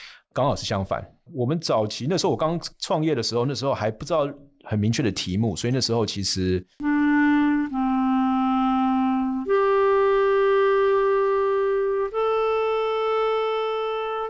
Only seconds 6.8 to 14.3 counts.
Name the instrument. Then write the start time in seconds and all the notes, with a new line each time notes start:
clarinet
6.80 D4
7.69 C4
9.46 G4
12.11 A4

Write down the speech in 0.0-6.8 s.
刚好是相反。我们早期那时候我刚创业的时候，那时候还不知道很明确的题目，所以那时候其实